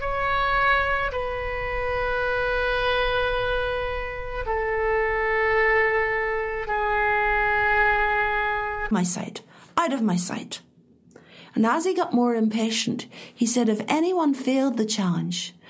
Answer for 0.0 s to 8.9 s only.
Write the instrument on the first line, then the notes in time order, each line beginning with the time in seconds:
oboe
0.00 C#5
1.12 B4
4.45 A4
6.67 G#4